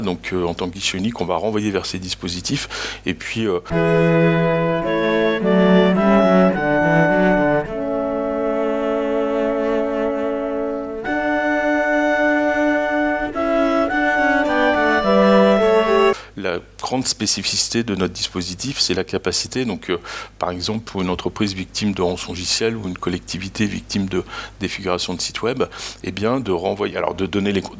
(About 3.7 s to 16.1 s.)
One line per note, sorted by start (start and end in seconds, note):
3.70 4.81 E3
3.70 5.37 E4
3.70 4.83 G#4
3.70 4.84 B4
4.83 5.41 A3
4.83 14.44 A4
4.83 5.41 C#5
5.38 5.96 F#3
5.38 5.94 A3
5.38 5.94 D5
5.94 6.22 G3
5.94 6.55 C#4
5.94 6.51 E5
6.22 6.51 F#3
6.53 6.82 D3
6.53 7.68 D4
6.53 7.65 F#5
6.82 7.09 E3
7.09 7.37 F#3
7.37 7.65 D3
7.65 11.04 A3
7.65 11.04 C#4
7.65 11.03 E5
11.03 13.30 D4
11.03 13.33 D4
11.03 13.29 F#5
13.33 13.90 C#4
13.33 13.89 E4
13.33 13.88 E5
13.88 14.18 D4
13.88 15.03 D4
13.88 14.44 F#5
14.18 14.45 C#4
14.44 14.74 B3
14.44 15.57 D5
14.44 14.74 G5
14.74 15.02 A3
14.74 15.03 F#5
15.02 15.59 G3
15.02 15.58 B4
15.02 16.13 E5
15.58 16.13 A3
15.58 15.86 A4
15.58 16.13 C#5
15.86 16.13 G4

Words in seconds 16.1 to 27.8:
la grande spécificité de notre dispositif, c'est la capacité. Donc, par exemple, pour une entreprise victime de rançongiciel ou une collectivité victime de défiguration de site web, eh bien, de renvoyer, alors de donner les,